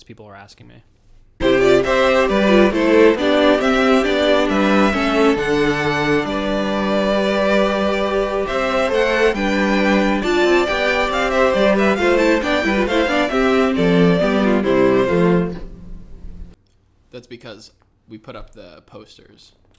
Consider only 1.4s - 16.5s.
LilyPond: <<
  \new Staff \with { instrumentName = "violin" } { \time 4/4 \tempo 4 = 136 c''8 d''8 e''4 d''4 c''4 | d''4 e''4 d''4 e''4~ | e''4 fis''2 d''4~ | d''1 |
e''4 fis''4 g''2 | a''4 g''4 f''8 e''8 d''8 e''8 | f''8 a''8 g''4 f''4 e''4 | d''2 c''2 | }
  \new Staff \with { instrumentName = "violin" } { \time 4/4 g'4 c''4 b'4 a'4 | g'2. b'4 | a'2. b'4~ | b'1 |
c''2 b'2 | d''2~ d''8 c''4 b'8 | c''4 d''8 b'8 c''8 d''8 g'4 | a'4 g'8 f'8 e'4 f'4 | }
  \new Staff \with { instrumentName = "viola" } { \time 4/4 e'8 f'8 g'4. f'8 e'4 | d'4 c'4 d'2 | cis'4 d'2.~ | d'4 g'2.~ |
g'4 a'4 d'2 | f'4 g'2. | f'8 e'8 d'8 e'16 f'16 e'8 d'8 c'4~ | c'4 b4 g4 a4 | }
  \new Staff \with { instrumentName = "cello" } { \time 4/4 c4 c'4 g4 a4 | b4 c'4 b4 g4 | a4 d2 g4~ | g1 |
c'4 a4 g2 | d'8 c'8 b4 c'4 g4 | a4 b8 g8 a8 b8 c'4 | f4 g4 c4 f4 | }
>>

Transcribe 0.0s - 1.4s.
People were asking me.